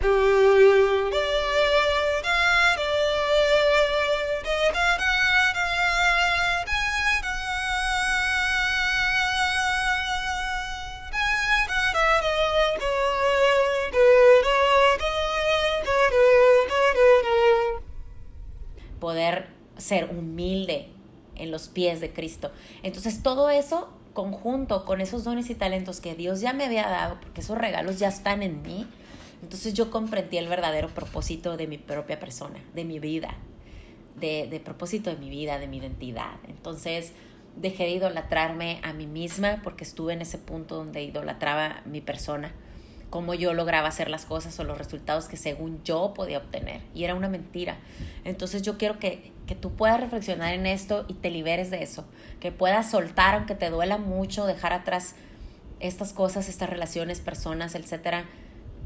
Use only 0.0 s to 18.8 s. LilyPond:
\new Staff \with { instrumentName = "violin" } { \time 4/4 \tempo 4 = 108 g'2 d''2 | f''4 d''2. | dis''8 f''8 fis''4 f''2 | gis''4 fis''2.~ |
fis''1 | gis''4 fis''8 e''8 dis''4 cis''4~ | cis''4 b'4 cis''4 dis''4~ | dis''8 cis''8 b'4 cis''8 b'8 ais'4 | }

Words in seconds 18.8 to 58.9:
poder ser humilde en los pies de Cristo. Entonces todo eso conjunto con esos dones y talentos que Dios ya me había dado, porque esos regalos ya están en mí, entonces yo comprendí el verdadero propósito de mi propia persona, de mi vida, de, de propósito de mi vida, de mi identidad. Entonces, dejé de idolatrarme a mí misma porque estuve en ese punto donde idolatraba mi persona, cómo yo lograba hacer las cosas o los resultados que según yo podía obtener. Y era una mentira. Entonces yo quiero que, que tú puedas reflexionar en esto y te liberes de eso, que puedas soltar, aunque te duela mucho, dejar atrás estas cosas, estas relaciones, personas, etcétera.